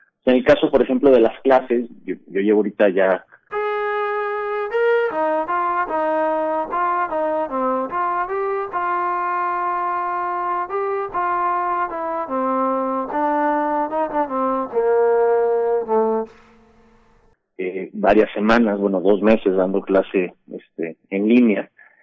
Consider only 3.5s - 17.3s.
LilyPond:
\new Staff \with { instrumentName = "trombone" } { \time 4/4 \tempo 4 = 150 gis'2. ais'4 | dis'4 f'4 dis'2 | f'4 dis'4 c'4 f'4 | g'4 f'2.~ |
f'2 g'4 f'4~ | f'4 e'4 c'2 | d'2 dis'8 d'8 c'4 | ais2. a4 | }